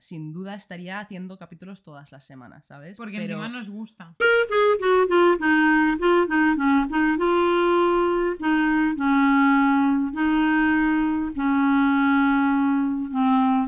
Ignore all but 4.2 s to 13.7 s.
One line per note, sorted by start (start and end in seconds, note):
4.20 4.47 A#4
4.49 4.78 G#4
4.79 5.07 F#4
5.07 5.37 F4
5.38 5.97 D#4
5.98 6.27 F4
6.27 6.55 D#4
6.55 6.85 C#4
6.89 7.17 D#4
7.17 8.36 F4
8.39 8.95 D#4
8.95 10.12 C#4
10.12 11.31 D#4
11.35 13.11 C#4
13.11 13.68 C4